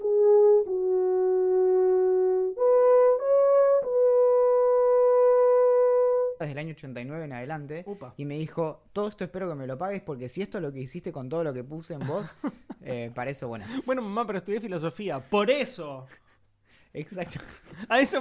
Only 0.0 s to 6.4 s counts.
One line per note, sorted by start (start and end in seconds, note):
0.00 0.64 G#4
0.66 2.56 F#4
2.56 3.19 B4
3.19 3.82 C#5
3.83 6.38 B4